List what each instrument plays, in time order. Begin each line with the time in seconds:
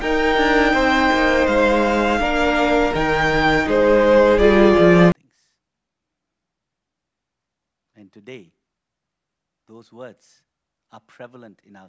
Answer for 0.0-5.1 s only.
0.00 cello D#4, viola D#4, violin A#4 G5
0.36 cello D4
0.73 cello C4, violin C5
1.12 cello A#3
1.46 cello G#3, violin F5
2.19 cello A#3, viola D4, violin A#4
2.94 cello D#3, viola D#4, violin G5
3.67 cello G#3, violin G#4 C5
4.38 cello G3, viola F4, violin D5
4.78 cello F3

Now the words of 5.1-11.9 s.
things. And today, those words are prevalent in our